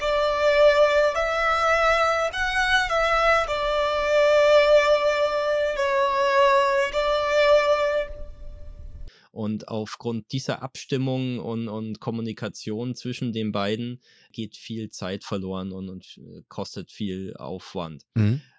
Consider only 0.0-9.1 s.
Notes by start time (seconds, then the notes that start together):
0.00 D5
1.14 E5
2.33 F#5
2.89 E5
3.47 D5
5.76 C#5
6.92 D5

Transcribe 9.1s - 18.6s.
Und aufgrund dieser Abstimmung und, und Kommunikation zwischen den beiden geht viel Zeit verloren und, und äh, kostet viel Aufwand. Mhm.